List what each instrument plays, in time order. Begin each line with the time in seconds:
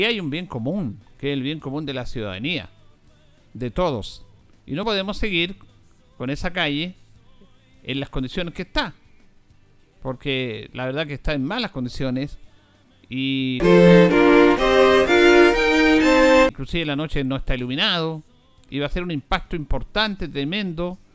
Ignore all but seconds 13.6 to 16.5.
13.60 cello F3, viola F4, violin A4 C5
13.87 viola D#4
14.09 cello A#3, viola D4, violin F4 A#4
14.57 cello C4, viola G4, violin C5 D#5
15.06 cello D4, viola F4, violin A#4 F5
15.53 cello D#4, viola D#4, violin G5
15.99 cello C4, violin C5 A5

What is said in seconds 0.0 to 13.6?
hay un bien común, que es el bien común de la ciudadanía de todos. Y no podemos seguir con esa calle en las condiciones que está. Porque la verdad que está en malas condiciones. Y